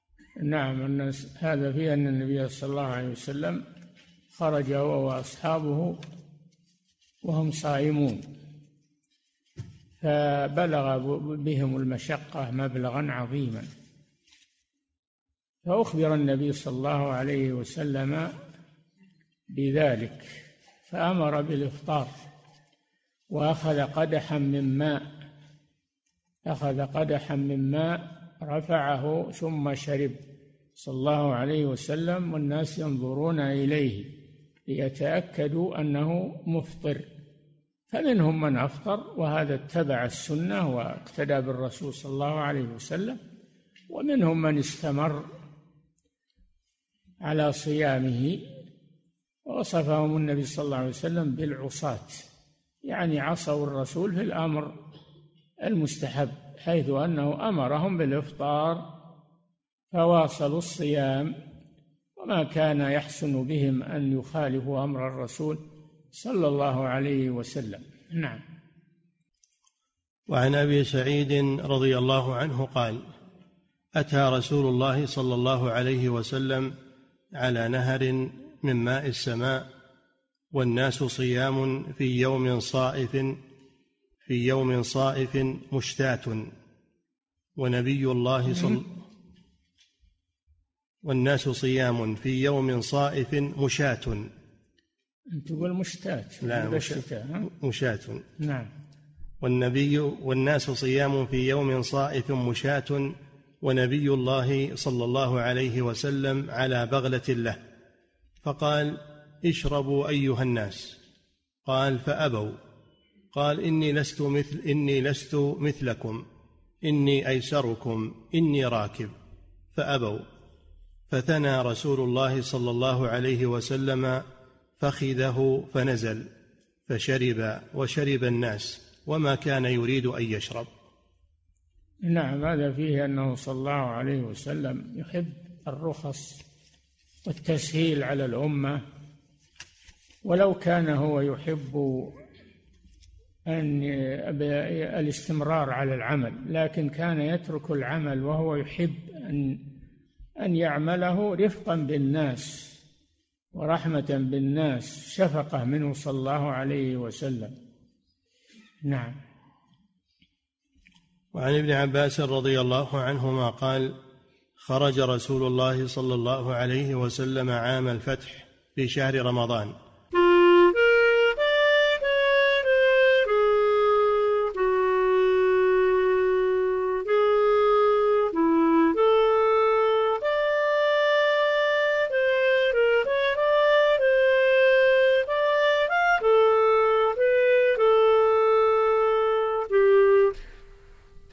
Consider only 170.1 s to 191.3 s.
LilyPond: \new Staff \with { instrumentName = "clarinet" } { \time 4/4 \tempo 4 = 95 f'4 ais'4 d''4 cis''4 | c''4 gis'2 fis'4~ | fis'2. gis'4~ | gis'4 e'4 a'2 |
d''2. c''4 | ais'8 cis''8 d''4 c''2 | d''4 f''8 a'4. b'4 | a'2. g'4 | }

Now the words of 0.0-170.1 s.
نعم الناس هذا في أن النبي صلى الله عليه وسلم خرج هو واصحابه وهم صائمون. فبلغ بهم المشقة مبلغا عظيما. فأخبر النبي صلى الله عليه وسلم بذلك فأمر بالإفطار وأخذ قدحا من ماء أخذ قدحا من ماء رفعه ثم شرب. صلى الله عليه وسلم والناس ينظرون إليه ليتأكدوا أنه مفطر. فمنهم من أفطر وهذا اتبع السنة واقتدى بالرسول صلى الله عليه وسلم ومنهم من استمر على صيامه ووصفهم النبي صلى الله عليه وسلم بالعصاة. يعني عصوا الرسول في الأمر المستحب حيث أنه أمرهم بالإفطار فواصلوا الصيام. وما كان يحسن بهم أن يخالفوا أمر الرسول صلى الله عليه وسلم. نعم. وعن أبي سعيد رضي الله عنه قال أتى رسول الله صلى الله عليه وسلم على نهر من ماء السماء والناس صيام في يوم صائف في يوم صائف مشتاة ونبي الله صلى والناس صيام في يوم صائف مشاة تقول مشتات لا الشتاء مشاة نعم. والنبي والناس صيام في يوم صائف مشاة ونبي الله صلى الله عليه وسلم على بغلة له. فقال اشربوا أيها الناس. قال فأبوا. قال إني لست مثل إني لست مثلكم. إني أيسركم إني راكب. فأبوا. فثنى رسول الله صلى الله عليه وسلم فخذه فنزل فشرب وشرب الناس وما كان يريد أن يشرب. نعم هذا فيه أنه صلى الله عليه وسلم يحب الرخص والتسهيل على الأمة. ولو كان هو يحب أن الاستمرار على العمل لكن كان يترك العمل وهو يحب أن أن يعمله رفقا بالناس ورحمة بالناس شفقة منه صلى الله عليه وسلم. نعم. وعن ابن عباس رضي الله عنهما قال خرج رسول الله صلى الله عليه وسلم عام الفتح في شهر رمضان